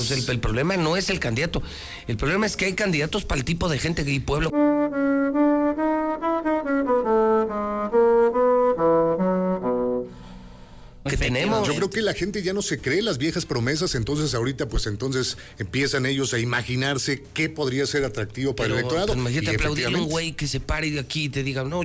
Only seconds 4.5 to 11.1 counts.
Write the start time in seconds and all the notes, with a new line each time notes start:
4.50 D4
4.90 C#4
5.32 D4
5.76 D#4
6.21 E4
6.43 D#4
6.63 C#4
6.85 B3
7.03 A3
7.48 G#3
7.91 A#3
8.31 B3
8.76 E3
9.17 F#3
9.60 B2